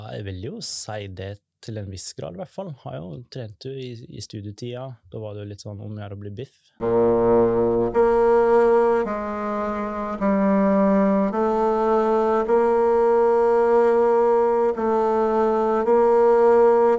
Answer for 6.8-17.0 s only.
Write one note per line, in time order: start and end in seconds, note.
6.80 7.91 A#2
7.93 9.04 A#3
9.04 10.18 G#3
10.20 11.31 G3
11.31 12.44 A3
12.47 14.73 A#3
14.76 15.84 A3
15.84 16.97 A#3